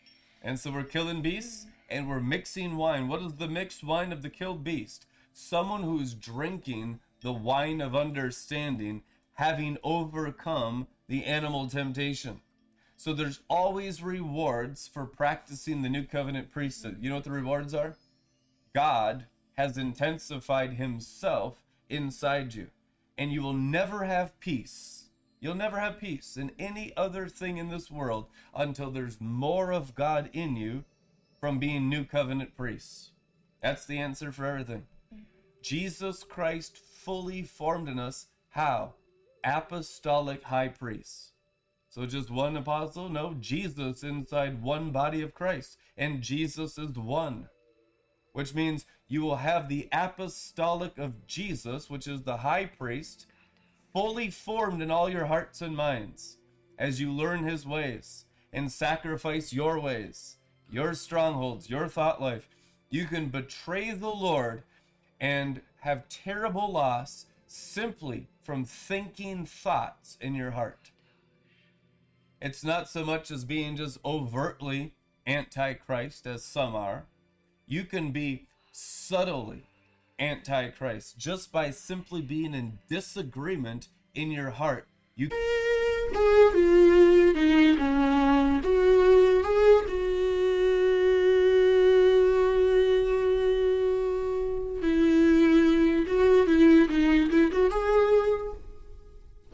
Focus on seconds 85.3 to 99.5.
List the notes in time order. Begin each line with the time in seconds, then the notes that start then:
85.30 A#4
86.14 G#4
86.54 F4
87.34 D#4
87.78 C#4
88.63 F#4
89.43 G#4
89.87 F#4
94.82 E4
96.06 F#4
96.46 E4
96.88 D#4
97.30 E4
97.52 F#4
97.70 G#4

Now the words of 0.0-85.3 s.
And so we're killing beasts and we're mixing wine. What is the mixed wine of the killed beast? Someone who is drinking the wine of understanding, having overcome the animal temptation. So there's always rewards for practicing the new covenant priesthood. You know what the rewards are? God has intensified himself inside you, and you will never have peace. You'll never have peace in any other thing in this world until there's more of God in you from being new covenant priests. That's the answer for everything. Jesus Christ fully formed in us how? Apostolic high priests. So just one apostle? No, Jesus inside one body of Christ. And Jesus is one. Which means you will have the apostolic of Jesus, which is the high priest, fully formed in all your hearts and minds as you learn his ways and sacrifice your ways, your strongholds, your thought life. You can betray the Lord and have terrible loss simply from thinking thoughts in your heart. It's not so much as being just overtly antichrist as some are. You can be subtly antichrist just by simply being in disagreement in your heart. You